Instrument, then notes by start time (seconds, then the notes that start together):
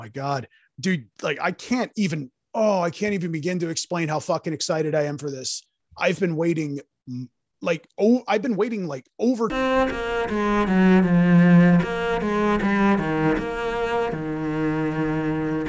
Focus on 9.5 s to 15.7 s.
cello
9.50 C4
9.90 A#3
10.29 G#3
10.67 F#3
11.03 F3
11.83 A#3
12.21 G#3
12.62 G3
12.98 D#3
13.38 A#3
14.12 D#3